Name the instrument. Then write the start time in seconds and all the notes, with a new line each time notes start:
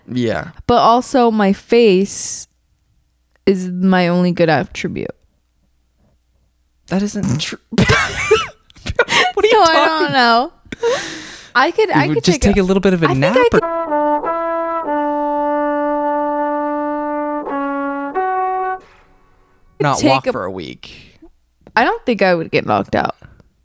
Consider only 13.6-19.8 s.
trombone
13.60 E4
13.88 D4
14.25 E4
14.85 D4
17.50 C#4
18.14 F#4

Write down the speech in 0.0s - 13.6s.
Yeah. but also my face is my only good attribute. That isn't true. what are you So I don't know. I could I could just take, take, a, little bit of a I nap or